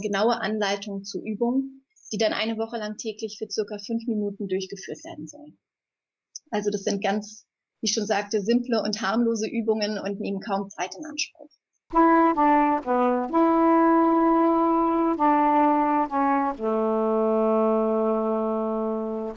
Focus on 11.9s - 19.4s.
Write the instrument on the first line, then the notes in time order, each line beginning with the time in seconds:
saxophone
11.93 E4
12.34 D4
12.83 B3
13.30 E4
15.16 D4
16.07 C#4
16.54 A3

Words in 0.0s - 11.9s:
genaue Anleitung zur Übung, die dann eine Woche lang täglich für circa fünf Minuten durchgeführt werden soll. Also das sind ganz, wie ich schon sagte, simple und harmlose Übungen und nehmen kaum Zeit in Anspruch.